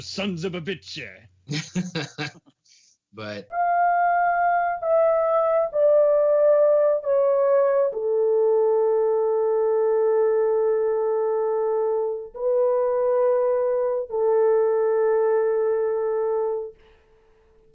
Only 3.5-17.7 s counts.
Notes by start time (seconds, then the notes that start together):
3.50 F5
4.82 E5
5.72 D5
7.03 C#5
7.92 A4
12.34 B4
14.09 A4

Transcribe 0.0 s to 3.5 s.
sons of a bitch!" but